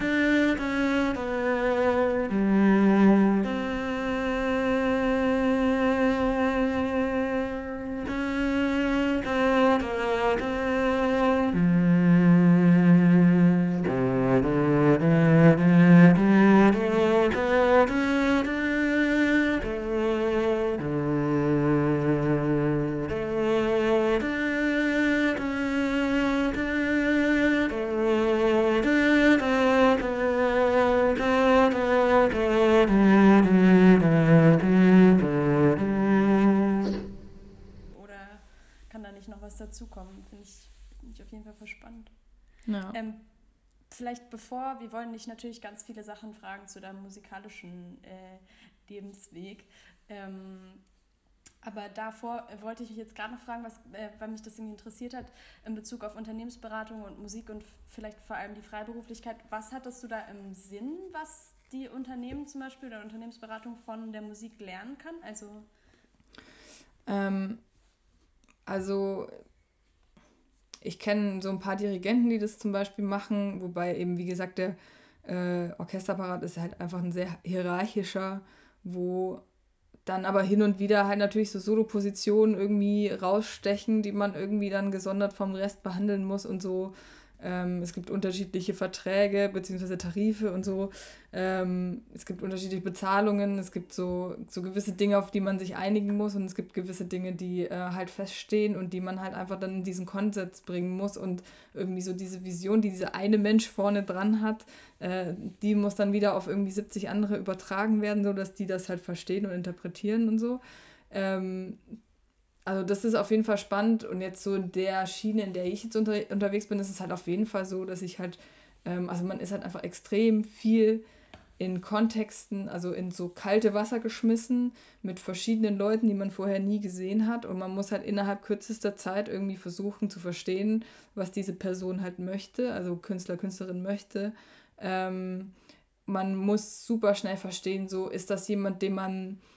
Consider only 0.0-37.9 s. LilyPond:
\new Staff \with { instrumentName = "cello" } { \time 4/4 \tempo 4 = 52 d'8 cis'8 b4 g4 c'4~ | c'2. cis'4 | c'8 ais8 c'4 f2 | c8 d8 e8 f8 g8 a8 b8 cis'8 |
d'4 a4 d2 | a4 d'4 cis'4 d'4 | a4 d'8 c'8 b4 c'8 b8 | a8 g8 fis8 e8 fis8 d8 g4 | }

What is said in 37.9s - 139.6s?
oder kann da nicht noch was dazukommen? Finde ich, find ich auf jeden Fall voll spannend. Ja. Ähm, vielleicht bevor, wir wollen dich natürlich ganz viele Sachen fragen zu deinem musikalischen äh, Lebensweg. Ähm, aber davor wollte ich mich jetzt gerade noch fragen, was, äh, weil mich das irgendwie interessiert hat, in Bezug auf Unternehmensberatung und Musik und vielleicht vor allem die Freiberuflichkeit. Was hattest du da im Sinn, was die Unternehmen zum Beispiel oder Unternehmensberatung von der Musik lernen kann? Also, ähm, also ich kenne so ein paar Dirigenten, die das zum Beispiel machen, wobei eben, wie gesagt, der äh, Orchesterapparat ist halt einfach ein sehr hierarchischer, wo dann aber hin und wieder halt natürlich so Solo-Positionen irgendwie rausstechen, die man irgendwie dann gesondert vom Rest behandeln muss und so. Ähm, es gibt unterschiedliche Verträge bzw. Tarife und so. Ähm, es gibt unterschiedliche Bezahlungen. Es gibt so, so gewisse Dinge, auf die man sich einigen muss. Und es gibt gewisse Dinge, die äh, halt feststehen und die man halt einfach dann in diesen Konsens bringen muss. Und irgendwie so diese Vision, die dieser eine Mensch vorne dran hat, äh, die muss dann wieder auf irgendwie 70 andere übertragen werden, sodass die das halt verstehen und interpretieren und so. Ähm, also das ist auf jeden Fall spannend und jetzt so der Schiene, in der ich jetzt unter, unterwegs bin, ist es halt auf jeden Fall so, dass ich halt, ähm, also man ist halt einfach extrem viel in Kontexten, also in so kalte Wasser geschmissen mit verschiedenen Leuten, die man vorher nie gesehen hat und man muss halt innerhalb kürzester Zeit irgendwie versuchen zu verstehen, was diese Person halt möchte, also Künstler, Künstlerin möchte. Ähm, man muss super schnell verstehen, so ist das jemand, dem man